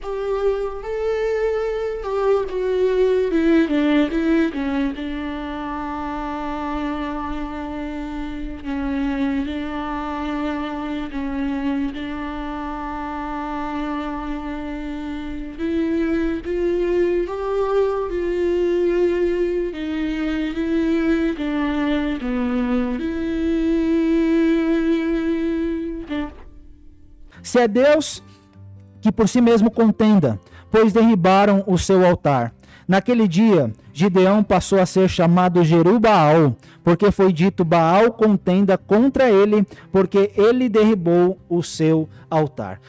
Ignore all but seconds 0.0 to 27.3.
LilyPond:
\new Staff \with { instrumentName = "viola" } { \time 4/4 \tempo 4 = 73 g'4 a'4. g'8 fis'4 | e'8 d'8 e'8 cis'8 d'2~ | d'2~ d'8 cis'4 d'8~ | d'4. cis'4 d'4.~ |
d'2. e'4 | f'4 g'4 f'2 | dis'4 e'4 d'4 b4 | e'2.~ e'8. d'16 | }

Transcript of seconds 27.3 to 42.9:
Se é Deus, que por si mesmo contenda, pois derribaram o seu altar. Naquele dia, Gideão passou a ser chamado Jerubaal, porque foi dito Baal contenda contra ele, porque ele derribou o seu altar.